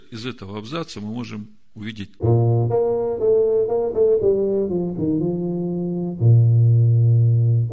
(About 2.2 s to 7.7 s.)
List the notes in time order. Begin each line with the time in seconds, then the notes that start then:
2.21 A#2
2.69 A#3
3.19 A3
3.68 A#3
3.94 A3
4.21 G3
4.69 F3
4.97 D#3
5.19 F3
6.19 A#2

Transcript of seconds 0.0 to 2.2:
из этого абзаца мы можем увидеть